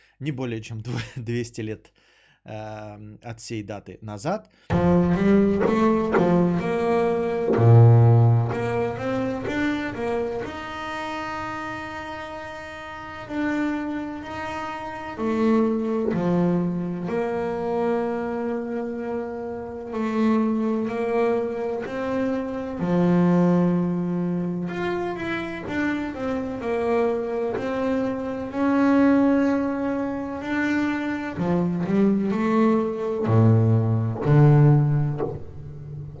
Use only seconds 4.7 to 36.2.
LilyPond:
\new Staff \with { instrumentName = "double bass" } { \time 4/4 \tempo 4 = 63 f8 g8 a8 f8 ais4 ais,4 | ais8 c'8 d'8 ais8 dis'2~ | dis'4 d'4 dis'4 a4 | f4 ais2. |
a4 ais4 c'4 f4~ | f4 f'8 e'8 d'8 c'8 ais4 | c'4 cis'2 d'4 | f8 g8 a4 a,4 d4 | }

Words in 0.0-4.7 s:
не более чем 200 лет от сей даты назад,